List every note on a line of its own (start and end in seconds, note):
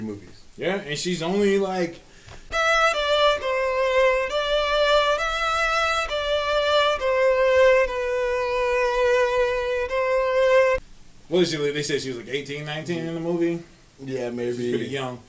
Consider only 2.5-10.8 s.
2.52 2.93 E5
2.93 3.38 D5
3.41 4.29 C5
4.29 5.18 D5
5.18 6.07 E5
6.09 6.98 D5
6.99 7.86 C5
7.86 9.88 B4
9.88 10.78 C5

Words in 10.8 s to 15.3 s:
what is she? They said she was like 18, 19 in the movie. Yeah, maybe. Pretty young.